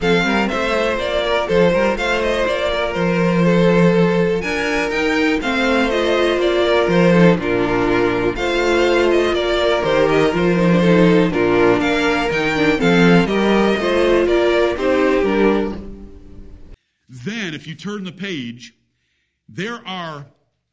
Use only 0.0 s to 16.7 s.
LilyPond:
<<
  \new Staff \with { instrumentName = "violin" } { \time 4/4 \tempo 4 = 122 f''4 e''4 d''4 c''4 | f''8 dis''8 d''4 c''2~ | c''4 gis''4 g''4 f''4 | dis''4 d''4 c''4 ais'4~ |
ais'4 f''4. dis''8 d''4 | c''8 dis''8 c''2 ais'4 | f''4 g''4 f''4 dis''4~ | dis''4 d''4 c''4 ais'4 | }
  \new Staff \with { instrumentName = "violin" } { \time 4/4 a'8 ais'8 c''4. ais'8 a'8 ais'8 | c''4. ais'4. a'4~ | a'4 ais'2 c''4~ | c''4. ais'4 a'8 f'4~ |
f'4 c''2 ais'4~ | ais'2 a'4 f'4 | ais'2 a'4 ais'4 | c''4 ais'4 g'2 | }
  \new Staff \with { instrumentName = "viola" } { \time 4/4 c'4. f'2~ f'8~ | f'1~ | f'2 dis'4 c'4 | f'2~ f'8 dis'8 d'4~ |
d'4 f'2. | g'4 f'8 dis'16 d'16 dis'4 d'4~ | d'4 dis'8 d'8 c'4 g'4 | f'2 dis'4 d'4 | }
  \new Staff \with { instrumentName = "cello" } { \time 4/4 f8 g8 a4 ais4 f8 g8 | a4 ais4 f2~ | f4 d'4 dis'4 a4~ | a4 ais4 f4 ais,4~ |
ais,4 a2 ais4 | dis4 f2 ais,4 | ais4 dis4 f4 g4 | a4 ais4 c'4 g4 | }
>>